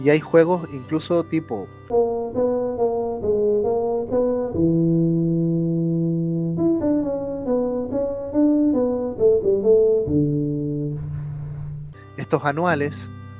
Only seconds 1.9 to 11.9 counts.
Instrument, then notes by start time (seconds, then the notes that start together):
tuba
1.90 A#3
2.34 B3
2.77 A#3
3.22 G#3
3.63 A#3
4.10 B3
4.54 E3
6.57 E4
6.80 D4
7.02 C#4
7.45 B3
7.91 C#4
8.32 D4
8.73 B3
9.18 A3
9.43 G3
9.63 A3
10.06 D3